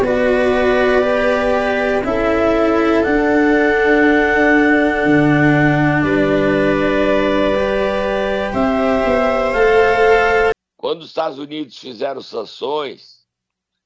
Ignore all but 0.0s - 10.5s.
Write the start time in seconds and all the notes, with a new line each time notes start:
0.00 B3 F#4 B4 D5
1.01 G4
2.03 C#4 E4 A4 E5
3.03 D4 F#5
5.05 D3
6.00 G3 B4 D5
7.54 G4
8.53 C4 C5 E5
9.05 B3
9.52 A3 A4 F5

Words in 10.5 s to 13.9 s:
quando os Estados Unidos fizeram sanções